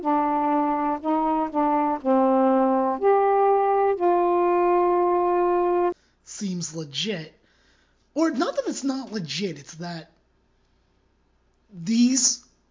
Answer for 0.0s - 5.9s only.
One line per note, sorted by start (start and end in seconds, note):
0.00 0.98 D4
1.00 1.49 D#4
1.49 1.99 D4
2.01 2.99 C4
2.99 3.95 G4
3.95 5.92 F4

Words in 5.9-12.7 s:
seems legit. Or not that it's not legit. It's that these